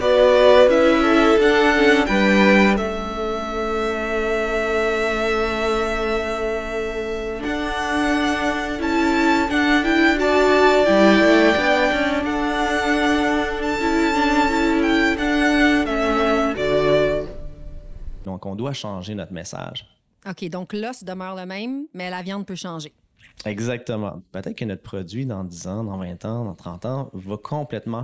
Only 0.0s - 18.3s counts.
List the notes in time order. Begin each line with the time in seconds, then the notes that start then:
0.00 B3 F#4 B4 D5
0.67 C#4 E4 E5
1.02 A4
1.37 D4 F#5
1.75 C#4
2.06 G3 D4 B4 G5
2.75 A3 C#4 A4 E5
7.39 D4 F#5
8.79 C#4 E4 A5
9.49 D4 F#5
9.83 E4 G5
10.15 F#4 D5 A5
10.85 G3 E4 G5
11.20 A3
11.55 B3 D4
11.92 C#4
12.23 D4 A4 F#5
13.62 A5
13.79 C#4 E4
14.13 D4
14.48 E4
14.81 G5
15.17 D4 F#5
15.85 A3 C#4 E5
16.55 D3 F#4 D5